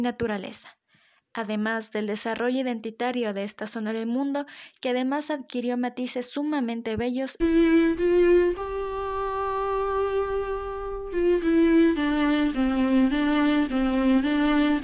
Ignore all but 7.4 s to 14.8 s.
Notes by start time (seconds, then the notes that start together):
7.40 E4
7.97 F4
8.56 G4
11.12 F4
11.42 E4
11.96 D4
12.54 C4
13.10 D4
13.70 C4
14.23 D4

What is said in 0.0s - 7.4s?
naturaleza además del desarrollo identitario de esta zona del mundo, que además adquirió matices sumamente bellos